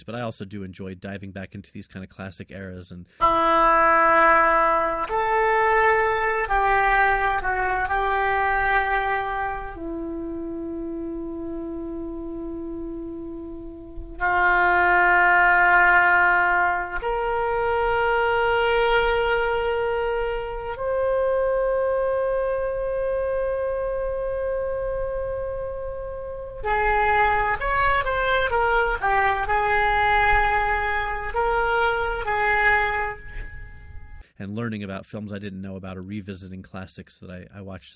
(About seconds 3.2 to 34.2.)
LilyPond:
\new Staff \with { instrumentName = "oboe" } { \time 4/4 \tempo 4 = 64 e'2 a'4. g'8~ | g'8 fis'8 g'2 e'4~ | e'2.~ e'8. f'16~ | f'2~ f'8. ais'4~ ais'16~ |
ais'2~ ais'8. c''4~ c''16~ | c''1~ | c''4 gis'4 cis''8 c''8 ais'8 g'8 | gis'2 ais'4 gis'4 | }